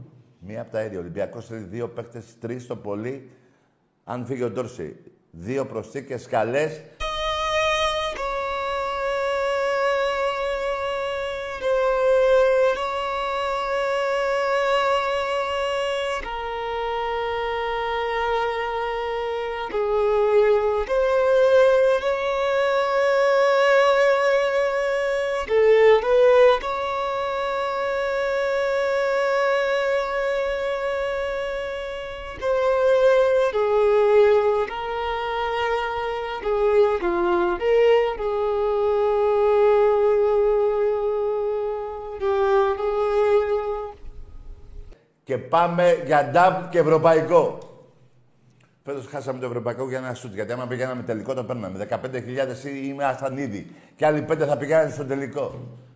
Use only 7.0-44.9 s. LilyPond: \new Staff \with { instrumentName = "violin" } { \time 4/4 \tempo 4 = 52 dis''4 cis''2. | c''4 cis''2. | ais'2. gis'4 | c''4 cis''2. |
a'8 b'8 cis''2.~ | cis''2 c''4 gis'4 | ais'4. gis'8 f'8 ais'8 gis'4~ | gis'2~ gis'8 g'8 gis'4 | }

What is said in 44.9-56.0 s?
και πάμε για νταμπ και ευρωπαϊκό. Φέτος χάσαμε το ευρωπαϊκό για ένα σουτ. Γιατί άμα πηγαίναμε τελικό το παίρναμε. 15.000 ήμασταν ήδη. Και άλλοι πέντε θα πηγαίνουν στο τελικό.